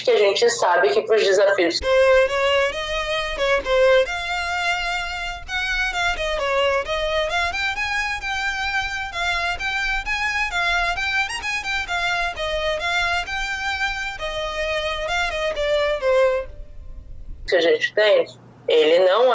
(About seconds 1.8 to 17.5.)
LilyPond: \new Staff \with { instrumentName = "violin" } { \time 4/4 \tempo 4 = 131 c''4 cis''4 dis''4. cis''8 | c''4 f''2. | fis''4 f''8 dis''8 cis''4 dis''4 | f''8 g''8 gis''4 g''2 |
f''4 g''4 gis''4 f''4 | g''8. ais''16 gis''8 g''8 f''4 dis''4 | f''4 g''2 dis''4~ | dis''4 f''8 dis''8 d''4 c''4 | }